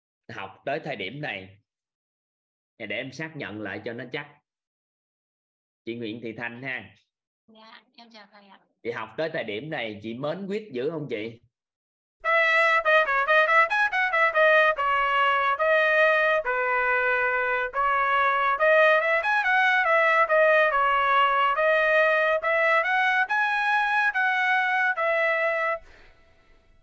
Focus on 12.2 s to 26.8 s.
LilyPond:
\new Staff \with { instrumentName = "trumpet" } { \time 4/4 \tempo 4 = 141 e''4. dis''8 cis''8 dis''8 e''8 gis''8 | fis''8 e''8 dis''4 cis''2 | dis''2 b'2~ | b'4 cis''2 dis''4 |
e''8 gis''8 fis''4 e''4 dis''4 | cis''2 dis''2 | e''4 fis''4 gis''2 | fis''2 e''2 | }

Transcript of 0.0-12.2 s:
học tới thời điểm này. Để em xác nhận lại cho nó chắc. Chị Nguyễn Thị Thanh ha. Dạ em chào thầy ạ. Chị học tới thời điểm này chị mến quyết dữ không chị?